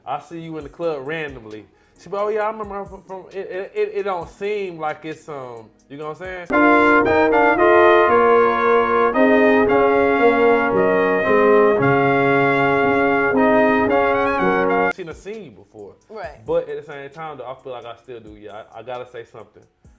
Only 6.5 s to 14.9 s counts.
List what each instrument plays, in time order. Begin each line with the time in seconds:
6.50 tuba D4, trombone F4, horn A#4, trumpet F5
7.04 tuba D#4, trombone D#4, trumpet G5
7.31 trombone D4, trumpet F5
7.55 tuba F4, trombone F4, horn A4, trumpet D#5
8.07 tuba A#3, horn A#4, trumpet C#5
9.13 tuba C4, trombone D#4, horn G#4, trumpet D#5
9.67 trombone C#4, tuba C#4, trumpet F5
10.19 tuba A#3, horn A#4
10.72 tuba F#3, trumpet D#5
11.23 tuba G#3, trombone C4, horn G#4
11.76 tuba C#3, trombone C#4, trumpet F5
12.82 tuba C#4
13.32 tuba C4, trombone D#4, trumpet D#5
13.86 tuba C#4, trombone C#4, trumpet F5
14.13 trumpet F#5
14.26 trumpet G#5
14.38 tuba F#3, horn A#4, trumpet F#5
14.69 trumpet F5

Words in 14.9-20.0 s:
She done seen you before. Right. But at the same time, though, I feel like I still do. Yeah, I, I gotta say something